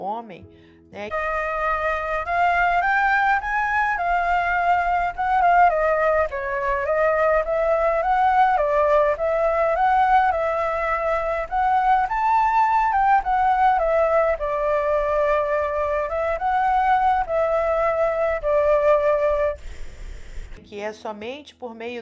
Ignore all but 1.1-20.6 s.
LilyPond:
\new Staff \with { instrumentName = "flute" } { \time 4/4 \tempo 4 = 104 dis''2 f''4 g''4 | gis''4 f''2 fis''8 f''8 | dis''4 cis''4 dis''4 e''4 | fis''4 d''4 e''4 fis''4 |
e''2 fis''4 a''4~ | a''8 g''8 fis''4 e''4 d''4~ | d''2 e''8 fis''4. | e''2 d''2 | }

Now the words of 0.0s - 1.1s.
homem, né,